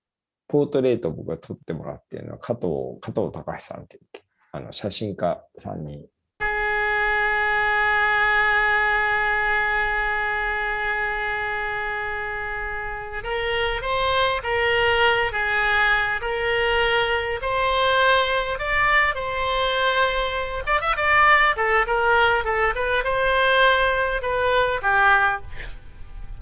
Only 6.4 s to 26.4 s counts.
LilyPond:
\new Staff \with { instrumentName = "oboe" } { \time 4/4 \tempo 4 = 101 gis'1~ | gis'1~ | gis'2.~ gis'8 ais'8~ | ais'8 c''4 ais'4. gis'4~ |
gis'8 ais'2 c''4.~ | c''8 d''4 c''2~ c''8 | d''16 e''16 d''4 a'8 ais'4 a'8 b'8 | c''2 b'4 g'4 | }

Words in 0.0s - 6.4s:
ポートレートを僕が撮ってもらってるのは加藤、加藤隆さんって言って、あの、写真家さんに